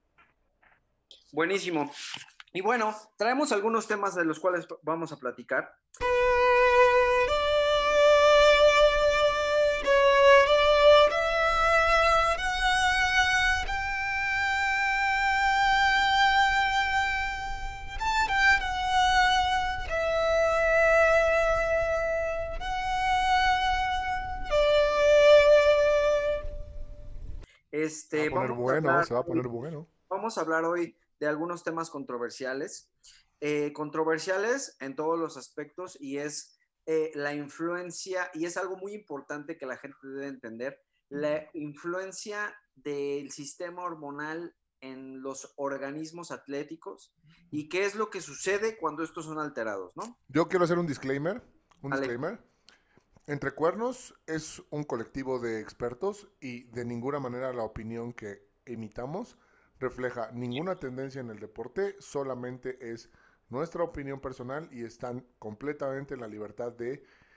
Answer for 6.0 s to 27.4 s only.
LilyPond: \new Staff \with { instrumentName = "violin" } { \time 4/4 \tempo 4 = 94 b'2 d''2~ | d''2 cis''4 d''4 | e''2 fis''2 | g''1~ |
g''2~ g''8. a''8 g''8 fis''16~ | fis''4.~ fis''16 e''2~ e''16~ | e''2 fis''2~ | fis''4 d''2. | }